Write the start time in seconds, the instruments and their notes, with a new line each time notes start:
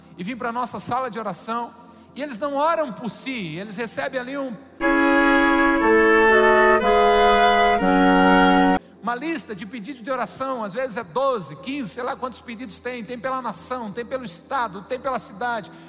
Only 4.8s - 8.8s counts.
4.80 bassoon C#4, clarinet E4, oboe G#4, flute C#5
5.80 bassoon A3, oboe A4
6.28 clarinet F#4, flute D#5
6.79 bassoon G#3, clarinet G#4, oboe B4, flute F5
7.78 bassoon F#3, clarinet C#4, oboe A#4, flute F#5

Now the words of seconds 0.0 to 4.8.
e vir para a nossa sala de oração. E eles não oram por si, eles recebem ali um,